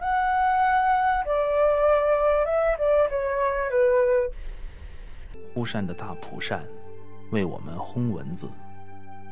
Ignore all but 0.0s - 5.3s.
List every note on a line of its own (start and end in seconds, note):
0.00 1.24 F#5
1.24 2.45 D5
2.45 2.76 E5
2.78 3.08 D5
3.09 3.69 C#5
3.69 4.31 B4